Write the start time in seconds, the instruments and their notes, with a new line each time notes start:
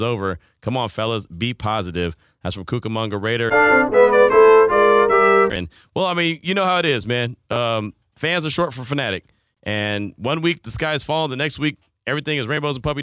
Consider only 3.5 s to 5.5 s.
3.50 tuba D4, trombone D4, horn A4, trumpet F5
3.70 tuba C4
3.89 tuba G#3, trombone B3, horn B4, trumpet E5
4.11 trumpet D5
4.29 tuba A3, trombone E4, horn A4, trumpet C5
4.68 tuba G#3, trombone F4, horn A#4, trumpet D5
5.08 tuba G3, trombone G4, trumpet E5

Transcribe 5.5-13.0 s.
And well, I mean, you know how it is, man. Um, fans are short for fanatic. And one week the sky is falling, the next week everything is rainbows and puppy